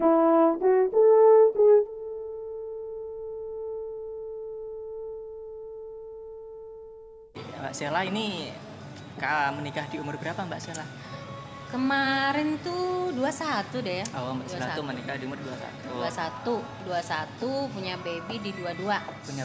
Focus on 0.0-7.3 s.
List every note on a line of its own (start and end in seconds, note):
0.00 0.60 E4
0.60 0.91 F#4
0.92 1.54 A4
1.55 1.85 G#4
1.85 7.35 A4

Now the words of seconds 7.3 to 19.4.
Mbak Sela ini Kak menikah di umur berapa Mbak Sela? Kemarin tuh 21 deh ya. Oh, Mbak Sela tuh 21. menikah di umur 21. 21, 21 punya baby di 22. Punya